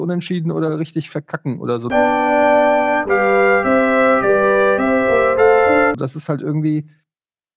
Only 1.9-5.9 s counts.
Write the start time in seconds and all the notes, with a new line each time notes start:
1.90 B3 D4 D5 G5
3.05 G3 G4 B4 F5
3.64 C4 C5 E5
4.22 G3 B4 D5
4.77 C4 C5 E5
5.09 A#3
5.37 A3 A4 F5
5.66 D4